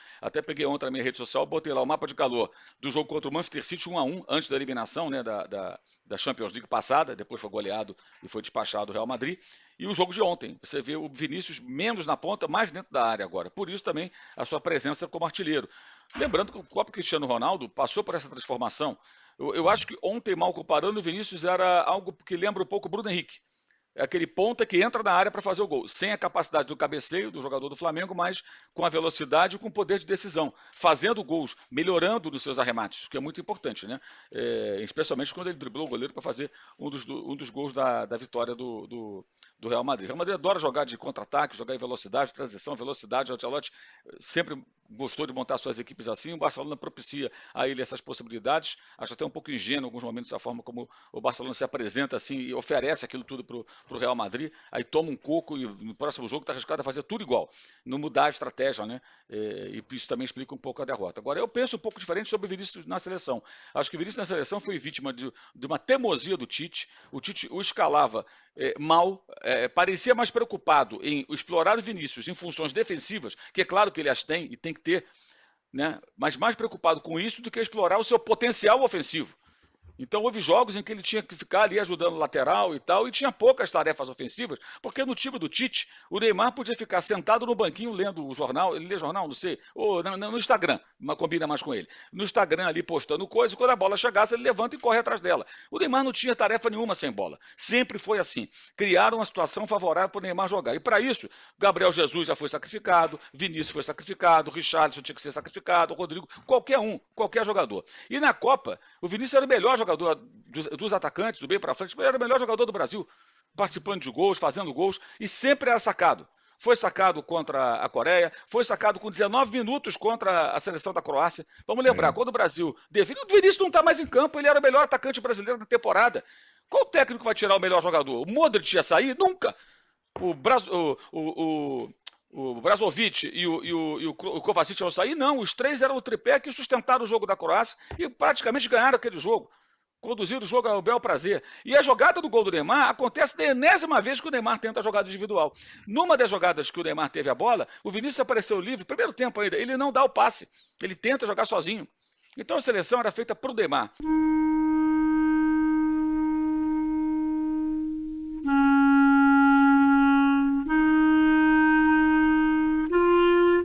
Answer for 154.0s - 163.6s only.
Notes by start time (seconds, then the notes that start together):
154.00 D#4
158.44 C#4
160.65 D#4
162.89 F4